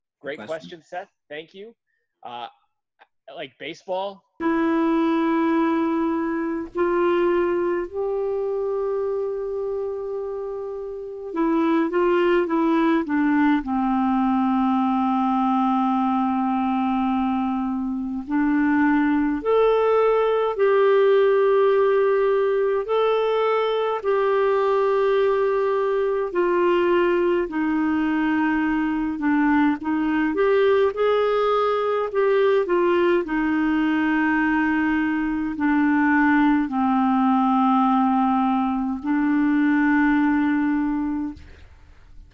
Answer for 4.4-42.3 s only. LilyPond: \new Staff \with { instrumentName = "clarinet" } { \time 4/4 \tempo 4 = 52 e'2 f'4 g'4~ | g'2 e'8 f'8 e'8 d'8 | c'1 | d'4 a'4 g'2 |
a'4 g'2 f'4 | dis'4. d'8 dis'8 g'8 gis'4 | g'8 f'8 dis'2 d'4 | c'2 d'2 | }